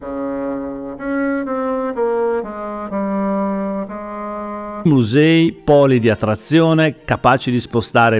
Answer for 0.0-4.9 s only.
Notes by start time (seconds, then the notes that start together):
0.00 C#3
0.97 C#4
1.45 C4
1.94 A#3
2.42 G#3
2.90 G3
3.88 G#3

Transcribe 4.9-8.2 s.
musei poli di attrazione capaci di spostare